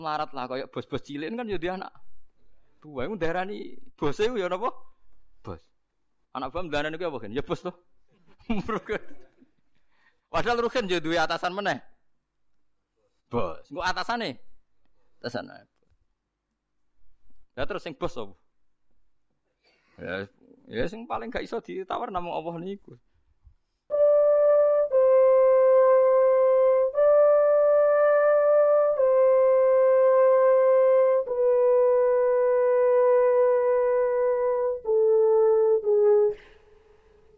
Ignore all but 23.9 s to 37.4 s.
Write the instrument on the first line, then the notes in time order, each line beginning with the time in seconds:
horn
23.90 D5
24.91 C5
26.94 D5
28.97 C5
31.26 B4
34.84 A4
35.83 G#4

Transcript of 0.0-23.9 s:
melarat lah kayak bos-bos cilik kan ya dia anak. Tuwa iku darani bose ya napa? Bos. Anak bam dana niku apa kan? Ya bos to. Padahal Ruhin yo duwe atasan meneh. Bos. Engko atasane. Atasan. Ya terus sing bos apa? Ya, ya sing paling gak iso ditawar namung Allah niku.